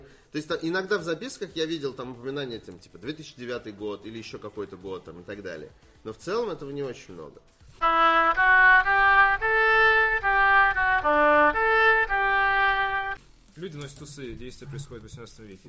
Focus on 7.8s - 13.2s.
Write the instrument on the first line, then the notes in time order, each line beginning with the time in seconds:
oboe
7.81 E4
8.35 F#4
8.83 G4
9.40 A4
10.21 G4
10.74 F#4
11.03 D4
11.53 A4
12.08 G4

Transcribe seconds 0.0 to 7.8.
То есть там иногда в записках я видел там упоминания, там, типа, 2009 год или еще какой-то год там и так далее. Но в целом этого не очень много.